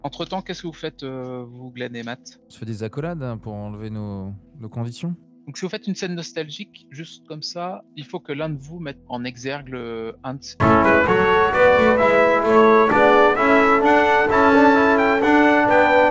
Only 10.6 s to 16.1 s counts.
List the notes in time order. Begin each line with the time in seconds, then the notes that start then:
10.60 A3 C#4 E4 A4
10.82 G#3 B4
11.05 F#3 F#4 A4 C#5
11.53 B3 B4 D5
11.77 A3
11.97 G#3 E4 E5
12.43 A3 A4 C#5
12.88 B3 D4 G#4 D5
13.35 C#4 E4 A4 E5
13.80 D4 F#5
14.29 C#4 E4 A5
14.54 D4
14.74 E4
14.98 G5
15.21 D4 F#5
15.65 B3 B4 G5